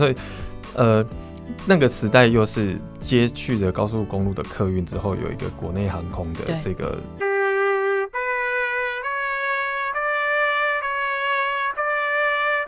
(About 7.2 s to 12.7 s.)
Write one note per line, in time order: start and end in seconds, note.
7.20 8.10 G4
8.13 9.02 B4
9.02 9.93 C#5
9.94 10.81 D5
10.81 11.72 C#5
11.76 12.67 D5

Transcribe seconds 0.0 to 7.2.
所以呃，那个时代又是接去着高速公路的客运之后，有一个国内航空的这个